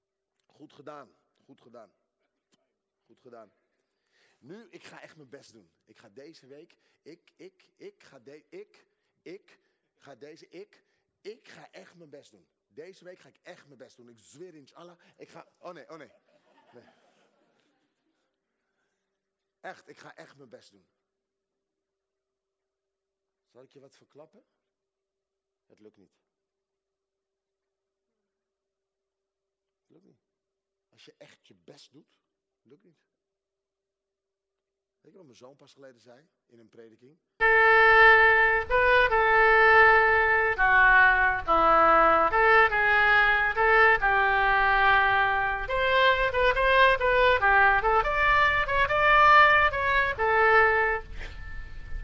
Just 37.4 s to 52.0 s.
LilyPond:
\new Staff \with { instrumentName = "oboe" } { \time 4/4 \tempo 4 = 141 a'2. b'4 | a'2.~ a'8 fis'8~ | fis'4. e'2 a'8~ | a'8 gis'2 a'4 g'8~ |
g'2.~ g'8 c''8~ | c''4 b'8 c''4 b'4 g'8~ | g'8 a'8 d''4. cis''8 d''4~ | d''4 cis''4 a'2 | }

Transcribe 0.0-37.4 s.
Goed gedaan, goed gedaan. Goed gedaan. Nu, ik ga echt mijn best doen. Ik ga deze week, ik, ik, ik ga de, ik, ik, ga deze, ik, ik ga echt mijn best doen. Deze week ga ik echt mijn best doen. Ik zweer inshallah. Ik ga, oh nee, oh nee. nee. Echt, ik ga echt mijn best doen. Zal ik je wat verklappen? Het lukt niet. Het lukt niet. Als je echt je best doet, lukt niet. Weet je wat mijn zoon pas geleden zei in een prediking?